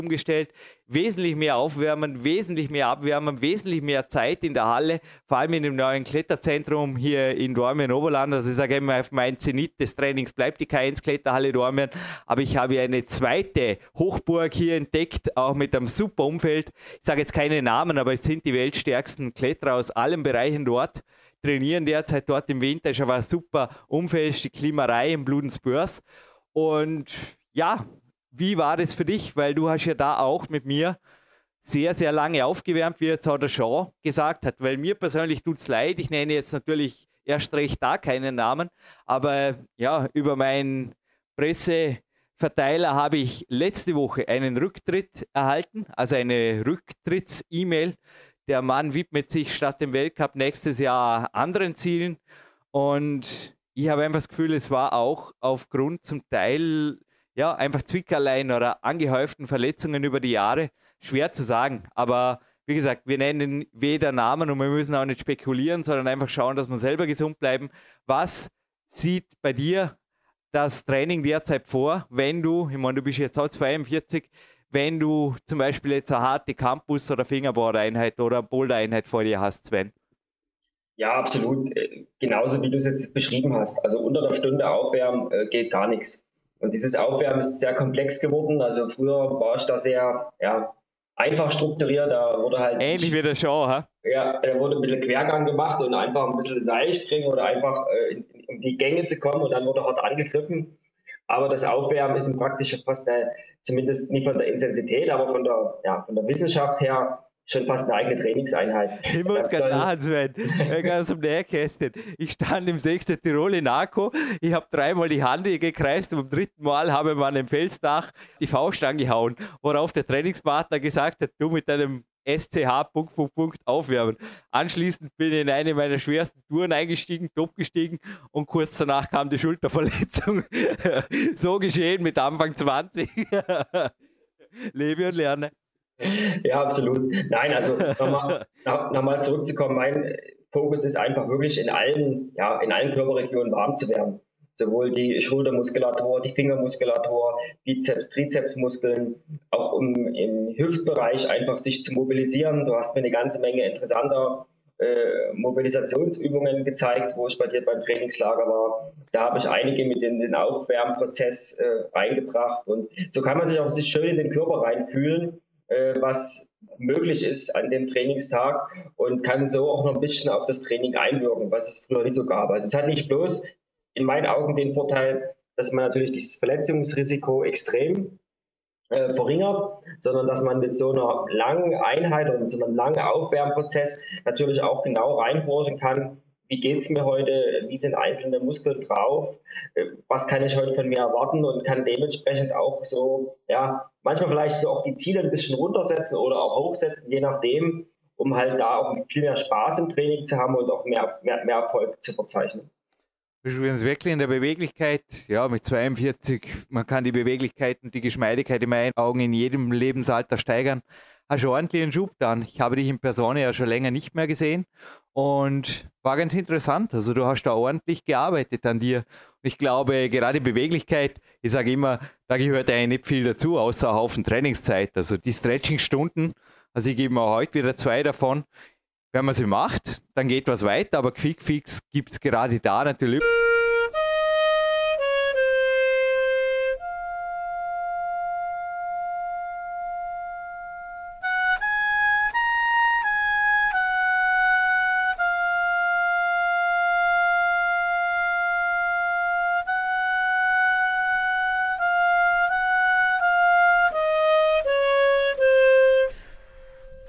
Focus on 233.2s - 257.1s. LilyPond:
\new Staff \with { instrumentName = "clarinet" } { \time 4/4 \tempo 4 = 84 ais'4 dis''4. cis''8 c''4~ | c''4 f''2.~ | f''2.~ f''16 fis''8 gis''16~ | gis''8. ais''4 gis''4 fis''4~ fis''16~ |
fis''8. f''2.~ f''16~ | f''2. fis''4~ | fis''2 f''4 fis''4 | f''4 dis''4 cis''4 c''4 | }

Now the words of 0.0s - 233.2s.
umgestellt. Wesentlich mehr aufwärmen, wesentlich mehr abwärmen, wesentlich mehr Zeit in der Halle, vor allem in dem neuen Kletterzentrum hier in Dormien Oberland. Also ich sage immer, mein Zenit des Trainings bleibt die K1 Kletterhalle Dormien. Aber ich habe eine zweite Hochburg hier entdeckt, auch mit einem super Umfeld. Ich sage jetzt keine Namen, aber es sind die weltstärksten Kletterer aus allen Bereichen dort, trainieren derzeit dort im Winter. Ist aber super Umfeld, die Klimarei im Bludensbörs. Und ja, wie war das für dich? Weil du hast ja da auch mit mir sehr, sehr lange aufgewärmt, wie jetzt auch der Sean gesagt hat. Weil mir persönlich tut es leid, ich nenne jetzt natürlich erst recht da keinen Namen, aber ja, über meinen Presseverteiler habe ich letzte Woche einen Rücktritt erhalten, also eine Rücktritts-E-Mail. Der Mann widmet sich statt dem Weltcup nächstes Jahr anderen Zielen und ich habe einfach das Gefühl, es war auch aufgrund zum Teil ja einfach Zwickerlein oder angehäuften Verletzungen über die Jahre schwer zu sagen. Aber wie gesagt, wir nennen weder Namen und wir müssen auch nicht spekulieren, sondern einfach schauen, dass wir selber gesund bleiben. Was sieht bei dir das Training derzeit vor, wenn du, ich meine, du bist jetzt auch 42, wenn du zum Beispiel jetzt eine harte Campus- oder Fingerboard-Einheit oder Boulder-Einheit vor dir hast, Sven? Ja, absolut. Äh, genauso wie du es jetzt beschrieben hast. Also unter einer Stunde aufwärmen äh, geht gar nichts. Und dieses Aufwärmen ist sehr komplex geworden. Also früher war ich da sehr, ja, einfach strukturiert. Da wurde halt. Ähnlich wie der Show, ha? Ja, da wurde ein bisschen Quergang gemacht und einfach ein bisschen Seil springen oder einfach äh, in, um die Gänge zu kommen und dann wurde hart angegriffen. Aber das Aufwärmen ist praktisch fast eine, zumindest nicht von der Intensität, aber von der, ja, von der Wissenschaft her schon fast eine eigene Trainingseinheit. Ich muss gerade lachen, Sven. Ganz um Nähkästchen. Ich stand im 6. Tirol in Akko. Ich habe dreimal die Hand gekreist und beim dritten Mal habe ich an dem Felsdach die Faust angehauen, worauf der Trainingspartner gesagt hat, du mit deinem SCH Punkt, Punkt, Punkt aufwärmen. Anschließend bin ich in eine meiner schwersten Touren eingestiegen, top gestiegen und kurz danach kam die Schulterverletzung. so geschehen mit Anfang 20. Lebe und lerne. Ja, absolut. Nein, also nochmal noch zurückzukommen, mein Fokus ist einfach wirklich in allen, ja, in allen Körperregionen warm zu werden. Sowohl die Schultermuskulatur, die Fingermuskulatur, Bizeps, Trizepsmuskeln, auch im, im Hüftbereich einfach sich zu mobilisieren. Du hast mir eine ganze Menge interessanter äh, Mobilisationsübungen gezeigt, wo ich bei dir beim Trainingslager war. Da habe ich einige mit in den Aufwärmprozess äh, reingebracht und so kann man sich auch sich schön in den Körper reinfühlen was möglich ist an dem Trainingstag und kann so auch noch ein bisschen auf das Training einwirken, was es früher nicht so gab. Also es hat nicht bloß in meinen Augen den Vorteil, dass man natürlich das Verletzungsrisiko extrem äh, verringert, sondern dass man mit so einer langen Einheit und mit so einem langen Aufwärmprozess natürlich auch genau reinhorchen kann, wie geht's mir heute, wie sind einzelne Muskeln drauf, äh, was kann ich heute von mir erwarten und kann dementsprechend auch so, ja, manchmal vielleicht so auch die Ziele ein bisschen runtersetzen oder auch hochsetzen, je nachdem, um halt da auch viel mehr Spaß im Training zu haben und auch mehr, mehr, mehr Erfolg zu verzeichnen. Übrigens wirklich in der Beweglichkeit, ja, mit 42, man kann die Beweglichkeit und die Geschmeidigkeit in meinen Augen in jedem Lebensalter steigern hast du ordentlich einen Schub dann. Ich habe dich in Person ja schon länger nicht mehr gesehen und war ganz interessant. Also du hast da ordentlich gearbeitet an dir. Und ich glaube, gerade Beweglichkeit, ich sage immer, da gehört eigentlich nicht viel dazu, außer Haufen Trainingszeit. Also die Stretching-Stunden, also ich gebe mir heute wieder zwei davon. Wenn man sie macht, dann geht was weiter, aber Quickfix gibt es gerade da natürlich